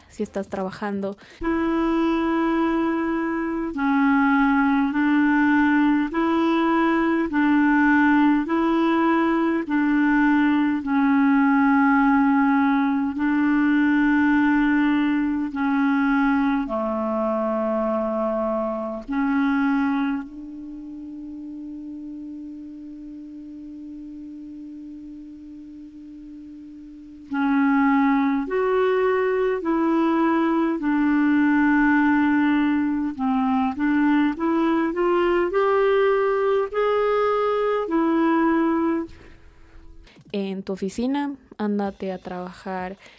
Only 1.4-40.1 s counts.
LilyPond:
\new Staff \with { instrumentName = "clarinet" } { \time 4/4 \tempo 4 = 51 e'2 cis'4 d'4 | e'4 d'4 e'4 d'4 | cis'2 d'2 | cis'4 a2 cis'4 |
d'1~ | d'2 cis'4 fis'4 | e'4 d'2 c'8 d'8 | e'8 f'8 g'4 gis'4 e'4 | }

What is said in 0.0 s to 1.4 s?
Si estás trabajando